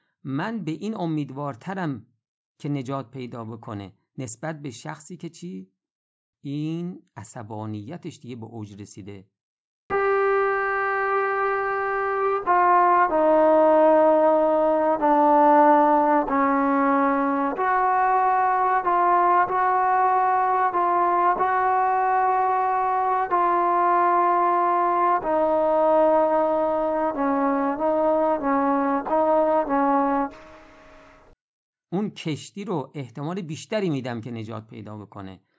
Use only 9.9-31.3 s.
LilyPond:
\new Staff \with { instrumentName = "trombone" } { \time 4/4 \tempo 4 = 94 g'1 | f'4 dis'2. | d'2 cis'2 | fis'2 f'4 fis'4~ |
fis'4 f'4 fis'2~ | fis'4 f'2. | dis'2. cis'4 | dis'4 cis'4 dis'4 cis'4 | }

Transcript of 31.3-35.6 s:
اون کشتی رو احتمال بیشتری میدم که نجات پیدا بکنه